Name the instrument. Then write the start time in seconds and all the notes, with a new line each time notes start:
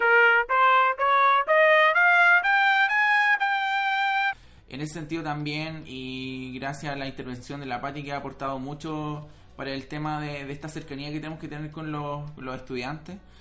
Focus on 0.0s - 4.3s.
trumpet
0.00 A#4
0.49 C5
0.97 C#5
1.47 D#5
1.94 F5
2.43 G5
2.88 G#5
3.39 G5